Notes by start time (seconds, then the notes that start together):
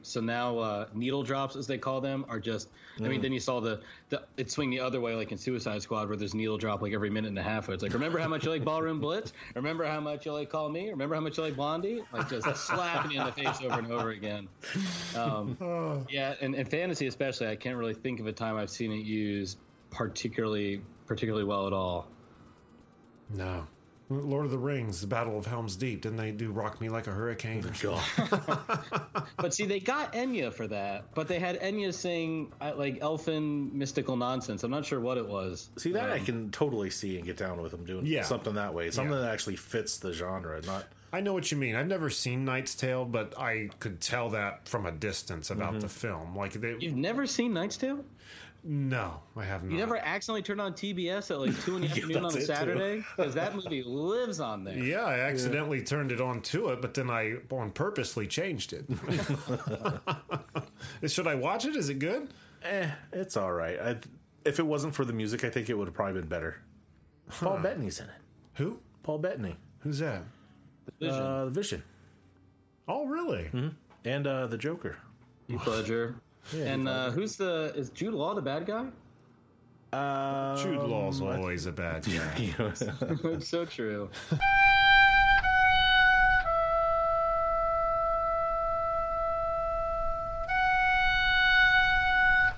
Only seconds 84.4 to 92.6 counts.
84.40 G5
85.43 F#5
86.44 E5
90.47 F#5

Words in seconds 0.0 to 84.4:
So now uh, needle drops, as they call them, are just. I mean, then you saw the, the it swing the other way, like in Suicide Squad, where there's needle drop like every minute and a half. It's like, remember how much you like Ballroom Blitz? Remember how much you like Call Me? Remember how much you like Blondie? Like just slapping you in the face over and over again. Um, yeah, and, and fantasy especially, I can't really think of a time I've seen it used particularly particularly well at all. no. Lord of the Rings, the Battle of Helm's Deep. Didn't they do "Rock Me Like a Hurricane"? or something? But see, they got Enya for that, but they had Enya sing uh, like elfin mystical nonsense. I'm not sure what it was. See that I can totally see and get down with them doing Yeah. something that way. Something Yeah. that actually fits the genre, not I know what you mean. I've never seen Knight's Tale, but I could tell that from a distance about Mm-hmm. the film. Like they, You've never seen Knight's Tale? No, I have not. You never accidentally turned on TBS at like two in the afternoon on a. Saturday because that movie lives on there. Yeah, I accidentally turned it on to it, but then I on purposely changed it. Should I watch it? Is it good? eh, it's all right. I, if it wasn't for the music, I think it would have probably been better. Paul Bettany's in it. Who? Paul Bettany, Who's that? Vision, uh, the Vision, Oh, really? Mm-hmm. and uh, the Joker. Heath Ledger. and uh, who's the is Jude Law the bad guy? Jude Law's always a bad guy. It's so true.